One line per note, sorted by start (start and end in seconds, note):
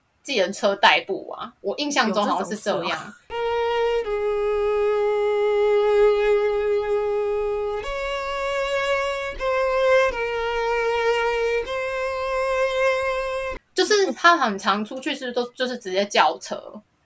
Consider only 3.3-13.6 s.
3.30 4.04 A#4
4.04 7.83 G#4
7.83 9.35 C#5
9.39 10.11 C5
10.11 11.63 A#4
11.65 13.55 C5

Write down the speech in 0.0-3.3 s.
计程车代步啊？我印象中好像是这样，